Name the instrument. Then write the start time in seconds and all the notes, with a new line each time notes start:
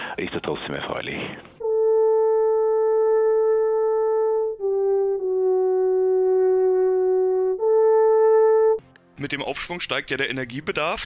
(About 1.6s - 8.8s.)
horn
1.60 A4
4.59 G4
5.18 F#4
7.58 A4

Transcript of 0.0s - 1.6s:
ist er trotzdem erfreulich